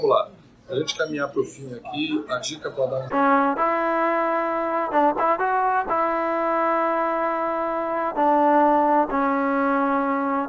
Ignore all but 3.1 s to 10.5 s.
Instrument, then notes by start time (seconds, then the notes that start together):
trombone
3.11 C#4
3.56 E4
4.91 D4
5.18 E4
5.39 F#4
5.89 E4
8.15 D4
9.10 C#4